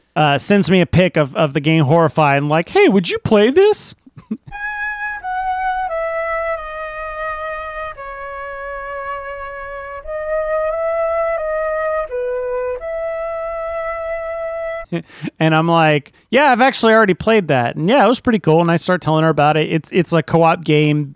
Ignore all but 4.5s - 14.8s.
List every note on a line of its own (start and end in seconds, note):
4.51 5.20 G#5
5.21 5.88 F#5
5.88 6.56 E5
6.56 7.94 D#5
7.95 10.02 C#5
10.04 10.70 D#5
10.70 11.37 E5
11.37 12.05 D#5
12.09 12.78 B4
12.79 14.84 E5